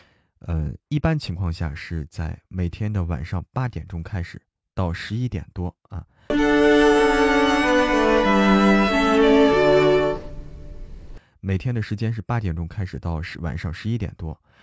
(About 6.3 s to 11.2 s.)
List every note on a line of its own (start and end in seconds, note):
6.30 6.94 D4
6.30 8.88 D4
6.30 7.62 A4
6.38 8.24 F#5
6.99 7.63 C#4
7.62 7.91 B3
7.62 8.90 B4
7.91 8.23 A3
8.24 8.87 G3
8.24 9.20 E5
8.87 9.50 A3
8.87 9.52 C#4
8.87 10.17 A4
9.22 10.17 D5
9.51 10.15 D3
9.51 10.16 F#4